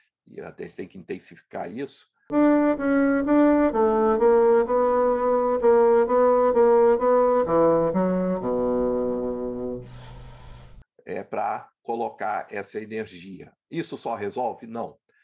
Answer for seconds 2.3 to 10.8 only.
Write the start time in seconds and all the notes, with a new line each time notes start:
2.30 D4
2.77 C#4
3.25 D4
3.73 A3
4.18 A#3
4.65 B3
5.61 A#3
6.06 B3
6.53 A#3
6.98 B3
7.45 E3
7.92 F#3
8.40 B2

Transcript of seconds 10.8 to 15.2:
é, para colocar essa energia. Isso só resolve? Não.